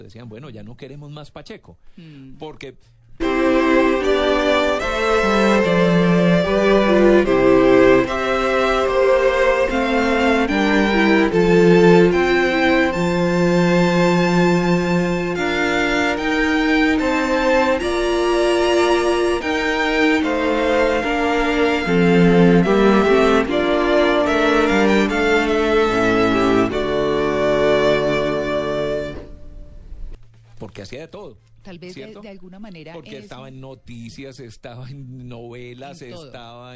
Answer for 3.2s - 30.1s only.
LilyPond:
<<
  \new Staff \with { instrumentName = "violin" } { \time 4/4 \tempo 4 = 74 c''4 d''4 e''4 d''4~ | d''4 c''4 e''4 c''4 | f''4 g''4 a''4 g''4 | a''2. f''4 |
g''4 a''4 ais''2 | g''4 f''2. | e''4 d''4 e''8 f''16 g''16 f''8 e''8~ | e''4 d''2. | }
  \new Staff \with { instrumentName = "violin" } { \time 4/4 g'2 c''2 | b'4 g'4 c''2~ | c''4 ais'4 a'4 c''4~ | c''2. ais'4~ |
ais'4 c''4 d''2 | ais'4 c''4 ais'4 a'4 | g'4 f'4 ais'4 a'4~ | a'8 g'8 fis'2. | }
  \new Staff \with { instrumentName = "viola" } { \time 4/4 e'4 d'4 a'2 | g'8 f'8 e'4 g'2 | c'4 d'8 e'8 f'4. e'8 | f'1 |
dis'2 f'2 | dis'2 d'4 c'4 | ais8 c'8 d'2. | cis'4 a2. | }
  \new Staff \with { instrumentName = "cello" } { \time 4/4 c'4 b4 a8 g8 f4 | g4 c4 c'4 ais4 | a4 g4 f4 c'4 | f2. d'4 |
dis'4 c'4 ais2 | dis'4 a4 ais4 f4 | g8 a8 ais4 a8 g8 a4 | a,4 d2. | }
>>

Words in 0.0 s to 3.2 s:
Decían, bueno, ya no queremos más Pacheco. Porque,